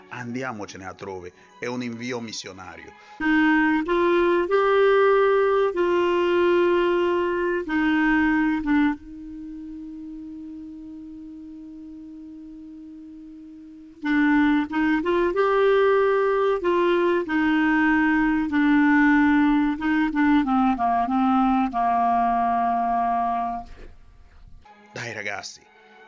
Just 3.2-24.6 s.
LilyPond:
\new Staff \with { instrumentName = "clarinet" } { \time 4/4 \tempo 4 = 94 dis'4 f'4 g'2 | f'2. dis'4~ | dis'8 d'8 dis'2.~ | dis'1~ |
dis'4 d'4 dis'8 f'8 g'4~ | g'4 f'4 dis'2 | d'2 dis'8 d'8 c'8 ais8 | c'4 ais2. | }